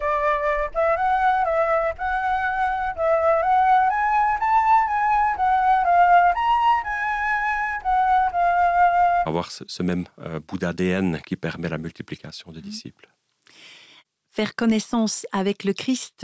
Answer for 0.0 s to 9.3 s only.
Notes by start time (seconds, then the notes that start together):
0.00 D5
0.74 E5
0.96 F#5
1.44 E5
1.98 F#5
2.95 E5
3.42 F#5
3.89 G#5
4.39 A5
4.87 G#5
5.36 F#5
5.84 F5
6.34 A#5
6.83 G#5
7.82 F#5
8.31 F5